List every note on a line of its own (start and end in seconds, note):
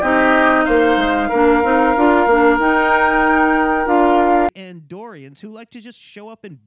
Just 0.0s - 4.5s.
0.00 0.66 C4
0.00 1.31 D#4
0.00 0.65 G4
0.00 0.64 D#5
0.64 0.96 A#3
0.64 1.28 C5
0.64 2.58 F5
0.96 1.28 G#3
1.28 1.63 A#3
1.28 1.63 D4
1.28 4.49 A#4
1.63 1.95 C4
1.63 1.95 D#4
1.96 2.26 D4
1.96 2.28 F4
2.26 2.58 A#3
2.26 2.59 D4
2.58 3.86 D#4
2.58 3.85 D#4
2.58 3.87 G5
3.85 4.49 D4
3.85 4.49 F4
3.85 4.49 F5